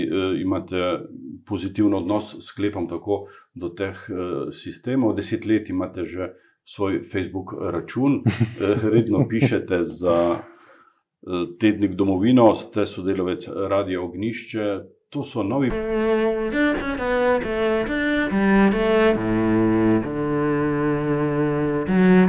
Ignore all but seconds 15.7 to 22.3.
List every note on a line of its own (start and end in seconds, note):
15.70 16.52 A3
16.52 16.74 D4
16.80 16.98 C#4
16.98 17.41 B3
17.43 17.86 A3
17.87 18.30 D4
18.30 18.72 G3
18.72 19.15 A3
19.15 20.02 A2
20.03 21.86 D3
21.87 22.28 F#3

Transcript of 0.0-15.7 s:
e, imate pozitiven odnos, sklepam tako, do teh sistemov. Deset let imate že svoj Facebook račun, redno pišete za tednik Domovino, ste sodelovec Radio Ognišče. To so novi